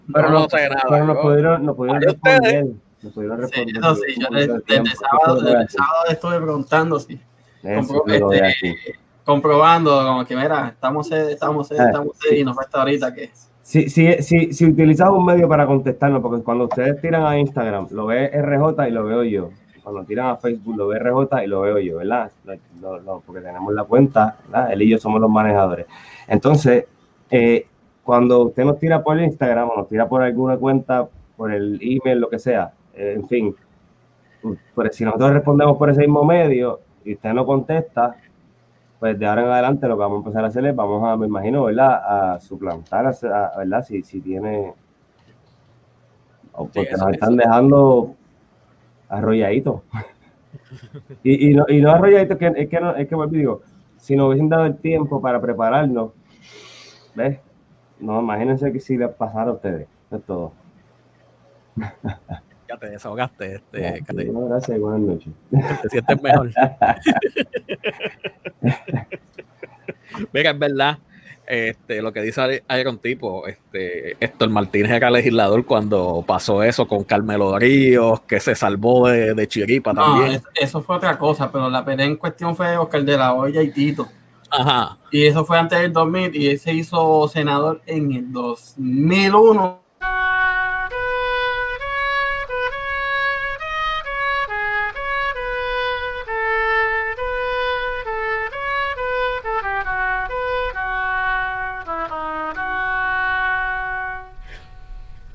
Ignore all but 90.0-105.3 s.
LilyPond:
\new Staff \with { instrumentName = "oboe" } { \time 4/4 \tempo 4 = 134 fis'2 b'2 | cis''4. b'8 cis''2 | dis''4 cis''4 gis'4 cis''4 | b'2 a'2 |
b'2 a'4 cis''4 | b'4 a'8 g'8 fis'4 b'4 | fis'2~ fis'8 e'8 dis'4 | fis'1 | }